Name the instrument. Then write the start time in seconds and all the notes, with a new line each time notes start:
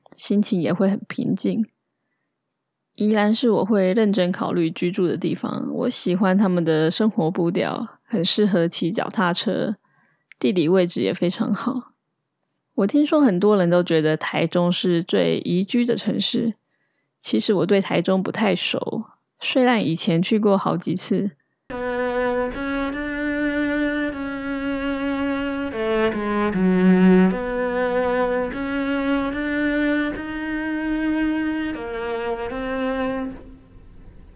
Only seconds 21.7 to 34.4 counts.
cello
21.70 B3
22.54 C#4
22.93 D4
24.13 C#4
25.72 A3
26.13 G#3
26.53 F#3
27.30 B3
28.53 C#4
29.33 D4
30.15 D#4
31.74 A#3
32.50 C4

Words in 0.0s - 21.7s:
心情也会很平静。宜兰是我会认真考虑居住的地方。我喜欢他们的生活步调，很适合骑脚踏车，地理位置也非常好。我听说很多人都觉得台中是最宜居的城市，其实我对台中不太熟，虽然以前去过好几次，